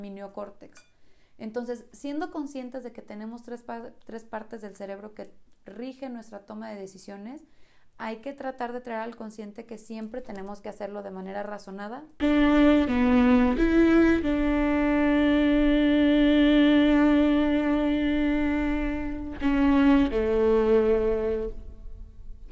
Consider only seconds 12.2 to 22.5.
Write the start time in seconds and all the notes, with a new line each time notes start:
12.20 D4
12.87 B3
13.57 E4
14.22 D4
19.41 C#4
20.11 A3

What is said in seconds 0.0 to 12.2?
mi neocórtex. Entonces, siendo conscientes de que tenemos tres, tres partes del cerebro que rigen nuestra toma de decisiones, hay que tratar de traer al consciente que siempre tenemos que hacerlo de manera razonada